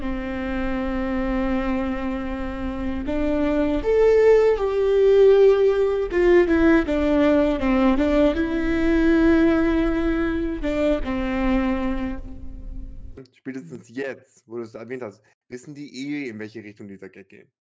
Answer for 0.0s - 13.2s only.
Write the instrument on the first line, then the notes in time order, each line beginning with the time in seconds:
viola
0.00 C4
3.06 D4
3.83 A4
4.57 G4
6.11 F4
6.47 E4
6.86 D4
7.59 C4
7.97 D4
8.34 E4
10.62 D4
11.04 C4